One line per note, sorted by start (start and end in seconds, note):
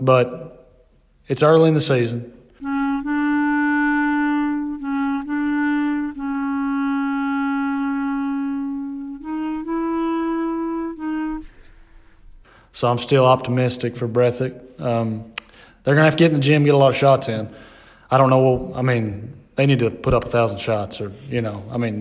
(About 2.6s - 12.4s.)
2.60 3.02 C#4
3.02 4.79 D4
4.79 5.23 C#4
5.25 6.13 D4
6.15 9.20 C#4
9.20 9.64 D#4
9.64 10.95 E4
10.95 11.39 D#4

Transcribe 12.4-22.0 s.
so I'm still optimistic for Breathitt. Um, they're gonna have to get in the gym, get a lot of shots in. I don't know. I mean, they need to put up a thousand shots, or you know, I mean,